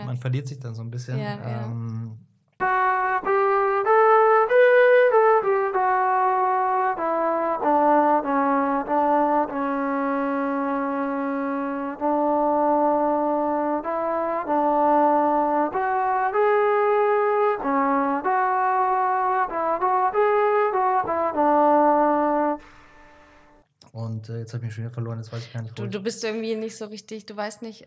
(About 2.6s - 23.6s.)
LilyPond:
\new Staff \with { instrumentName = "trombone" } { \time 4/4 \tempo 4 = 96 fis'4 g'4 a'4 b'4 | a'8 g'8 fis'2 e'4 | d'4 cis'4 d'4 cis'4~ | cis'2. d'4~ |
d'2 e'4 d'4~ | d'4 fis'4 gis'2 | cis'4 fis'2 e'8 fis'8 | gis'4 fis'8 e'8 d'2 | }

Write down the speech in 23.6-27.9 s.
und äh, jetzt habe ich mich schon wieder verloren, jetzt weiß ich gar nicht, wo. Du, du bist irgendwie nicht so richtig, du weißt nicht.